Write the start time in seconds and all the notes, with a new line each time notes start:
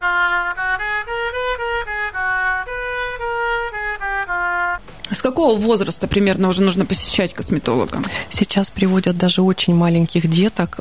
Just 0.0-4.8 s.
0.01 F4
0.56 F#4
0.78 G#4
1.06 A#4
1.32 B4
1.58 A#4
1.86 G#4
2.12 F#4
2.66 B4
3.19 A#4
3.72 G#4
4.00 G4
4.26 F4